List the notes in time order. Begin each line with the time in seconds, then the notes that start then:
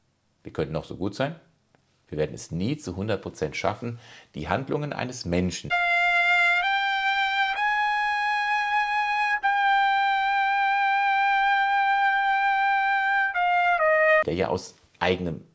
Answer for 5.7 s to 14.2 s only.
5.70 F5
6.62 G5
7.55 G#5
9.42 G5
13.34 F5
13.78 D#5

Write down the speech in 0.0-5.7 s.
wir könnten noch so gut sein, wir werden es nie zu 100% schaffen, die Handlungen eines Menschen,